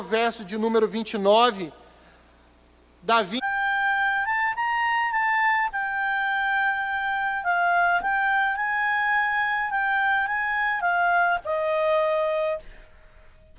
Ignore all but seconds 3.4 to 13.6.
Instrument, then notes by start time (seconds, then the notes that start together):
clarinet
3.40 G5
4.25 A5
4.56 A#5
5.11 A5
5.72 G5
7.43 F5
8.01 G5
8.56 G#5
9.70 G5
10.26 G#5
10.81 F5
11.44 D#5